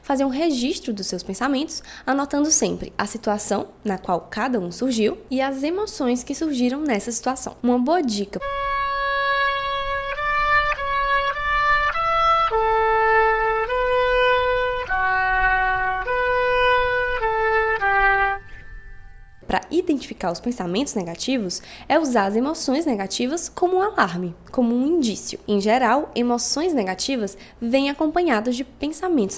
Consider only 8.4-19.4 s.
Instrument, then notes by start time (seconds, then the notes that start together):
oboe
8.40 C#5
10.15 D5
10.77 C#5
11.34 D5
11.93 E5
12.51 A4
13.68 B4
14.88 F#4
16.06 B4
17.20 A4
17.80 G4